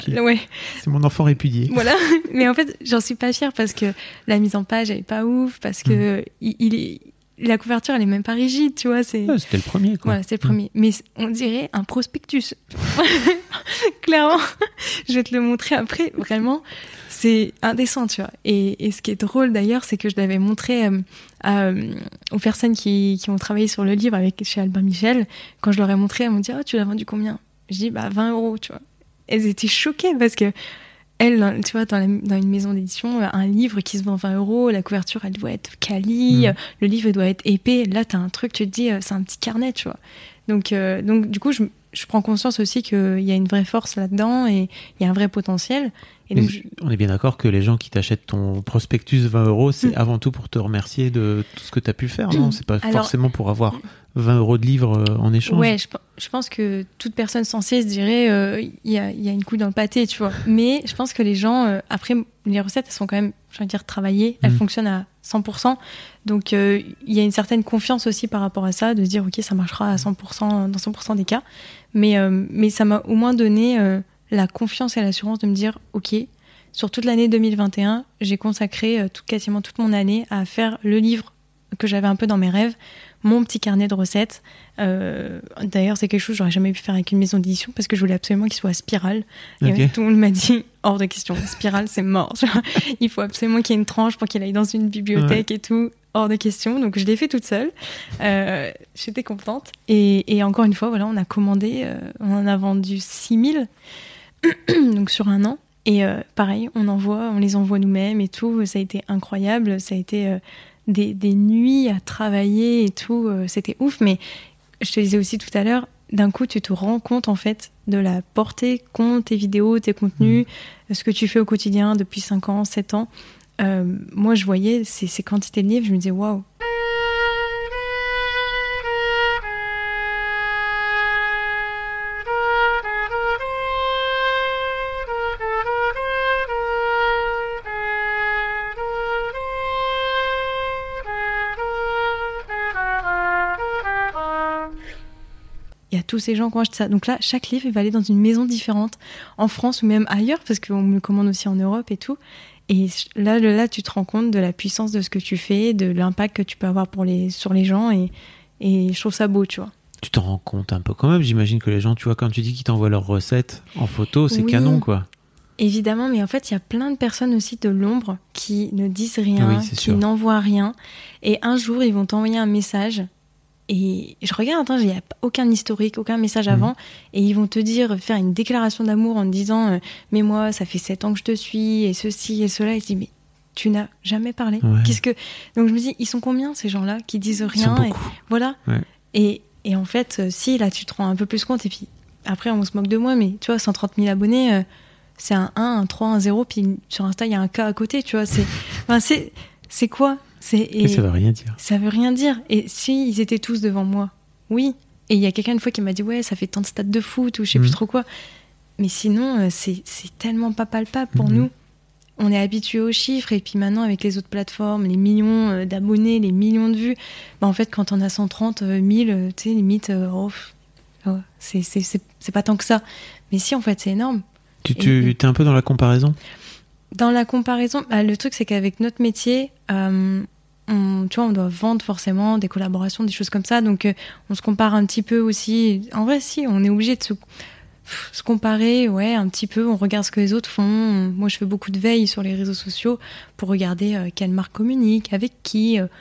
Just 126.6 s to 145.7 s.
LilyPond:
\new Staff \with { instrumentName = "oboe" } { \time 4/4 \tempo 4 = 106 ais'2 b'2 | ais'4 gis'2.~ | gis'2 ais'4 gis'8 ais'8 | c''2. ais'8 a'8 |
ais'8 c''4 ais'2 gis'8~ | gis'4. ais'4 c''4.~ | c''4. gis'4 ais'4. | gis'8 fis'8 f'4 ais'8 g'8 dis'4 | }